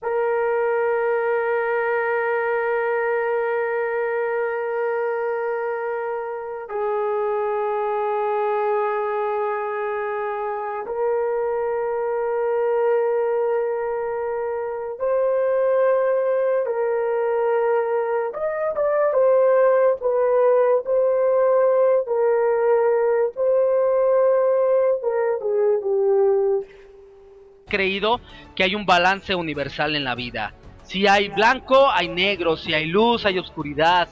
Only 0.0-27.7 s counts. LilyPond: \new Staff \with { instrumentName = "horn" } { \time 4/4 \tempo 4 = 72 ais'1~ | ais'1 | gis'1~ | gis'4 ais'2.~ |
ais'2 c''2 | ais'2 dis''8 d''8 c''4 | b'4 c''4. ais'4. | c''2 ais'8 gis'8 g'4 | }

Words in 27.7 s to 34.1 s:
creído que hay un balance universal en la vida. Si hay blanco, hay negro. Si hay luz, hay oscuridad.